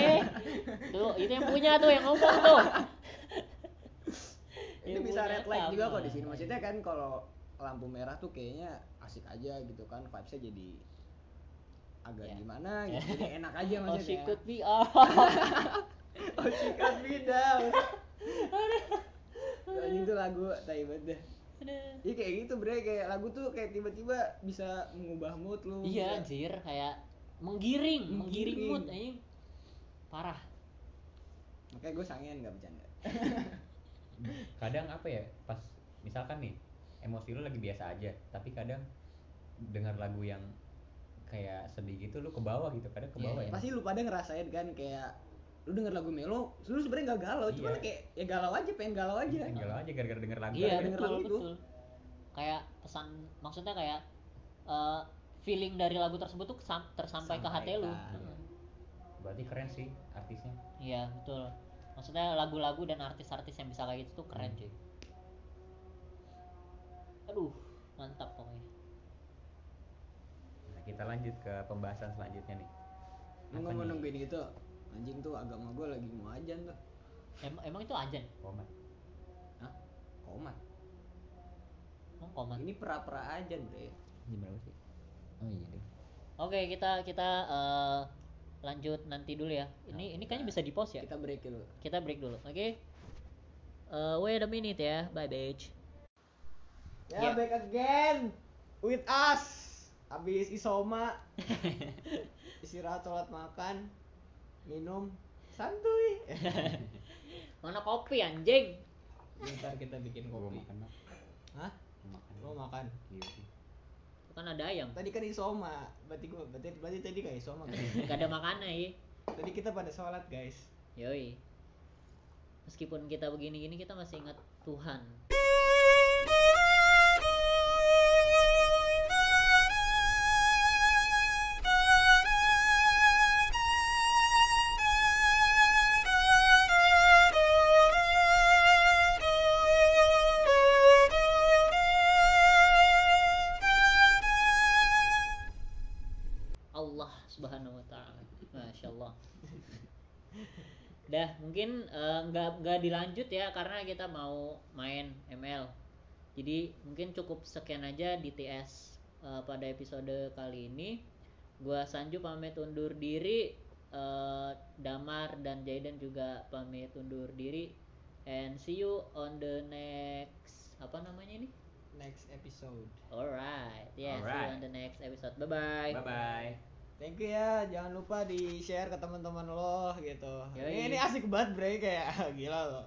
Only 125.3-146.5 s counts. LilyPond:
\new Staff \with { instrumentName = "violin" } { \time 4/4 \tempo 4 = 95 cis''4. dis''8 f''4 dis''4~ | dis''2 fis''4 gis''4~ | gis''2 fis''4 gis''4~ | gis''4 ais''2 gis''4~ |
gis''4 fis''4 f''4 dis''4 | f''2 dis''2 | cis''4 dis''4 f''2~ | f''4 g''4 gis''2 | }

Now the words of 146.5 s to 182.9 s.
Allah Subhanahu wa taala. Masya Allah. Dah, mungkin eh, nggak nggak dilanjut ya karena kita mau main ML. Jadi mungkin cukup sekian aja di TS eh, pada episode kali ini. Gua Sanju pamit undur diri. eh, Damar dan Jayden juga pamit undur diri. And see you on the next apa namanya ini? Next episode. Alright, yeah, see you Alright. on the next episode. Bye bye. bye bye Thank you ya, jangan lupa di share ke teman-teman lo gitu. Yoi. Ini, ini asik banget bre kayak gila lo.